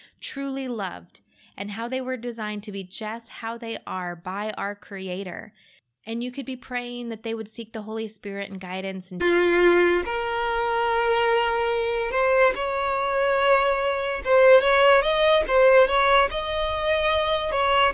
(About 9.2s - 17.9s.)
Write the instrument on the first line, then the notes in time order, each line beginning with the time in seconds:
violin
9.20 F4
10.05 A#4
12.11 C5
12.55 C#5
14.24 C5
14.61 C#5
15.01 D#5
15.47 C5
15.87 C#5
16.30 D#5
17.51 C#5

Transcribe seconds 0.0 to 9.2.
truly loved, and how they were designed to be just how they are by our creator. And you could be praying that they would seek the Holy Spirit and guidance and